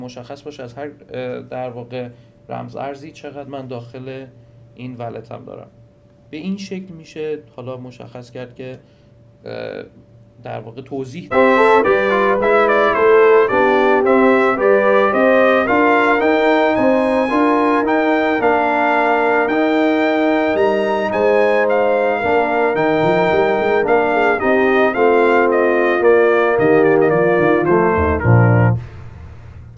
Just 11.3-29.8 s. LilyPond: <<
  \new Staff \with { instrumentName = "trumpet" } { \time 4/4 \tempo 4 = 110 e''4 d''4 e''8 d''8 c''4 | d''4 e''4 d''4 dis''4 | f''4 g''4 gis''2 | g''4 f''2 g''4~ |
g''4 ais''4 gis''4 f''4~ | f''4 g''2 f''4 | dis''4 f''4 dis''4 d''4 | dis''8 d''16 dis''16 d''4 c''4 ais'4 | }
  \new Staff \with { instrumentName = "horn" } { \time 4/4 g'8 a'8 b'2 a'4 | g'2 b'4 c''4 | ais'2 c''4 ais'4~ | ais'1~ |
ais'2 c''2 | ais'2.~ ais'8 gis'8 | g'4 f'2. | g'4 f'4. dis'8 d'4 | }
  \new Staff \with { instrumentName = "trombone" } { \time 4/4 c'4 g'8 f'8 e'2 | d'4 c'4 g'2 | f'4 dis'2 f'4 | dis'4 d'2 dis'4~ |
dis'1 | d'4 dis'2 d'4 | dis'4 c'2 ais4~ | ais2 a4 f4 | }
  \new Staff \with { instrumentName = "tuba" } { \time 4/4 c'4 g4 gis4 a4 | b4 c'4 g4 c'4 | d'4 dis'4 c'4 d'4 | dis'4 ais2 dis'4~ |
dis'4 g4 gis2 | ais4 dis8 f8 g8 gis8 ais4 | c'4 a2 ais4 | dis4 f8 dis8 f8 dis,8 ais,4 | }
>>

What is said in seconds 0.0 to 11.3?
مشخص باشه از هر در واقع رمز ارزی چقدر من داخل این ولتم دارم. به این شکل میشه حالا مشخص کرد که در واقع توضیح